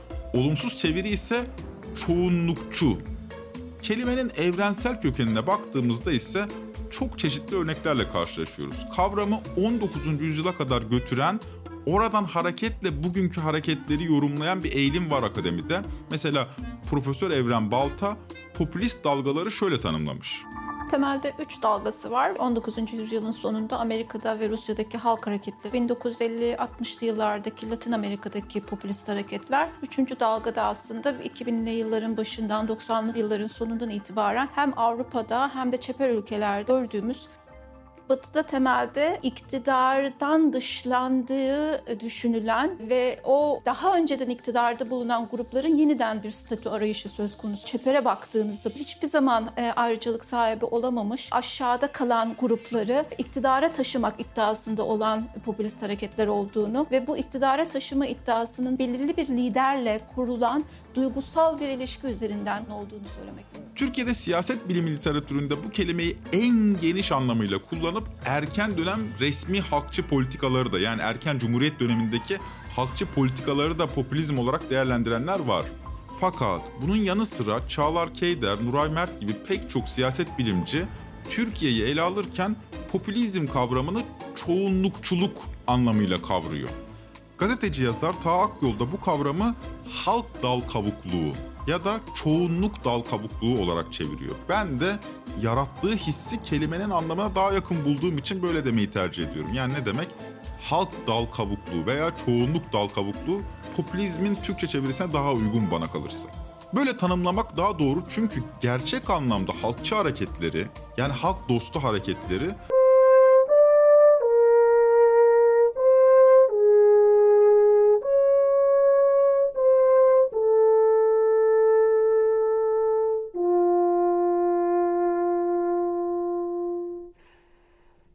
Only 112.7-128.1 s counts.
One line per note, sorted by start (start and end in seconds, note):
112.70 113.46 C5
113.48 114.21 D5
114.21 115.72 A#4
115.75 116.48 C5
116.48 118.00 G#4
118.01 119.53 C#5
119.55 120.31 C5
120.32 123.34 A4
123.34 127.14 F4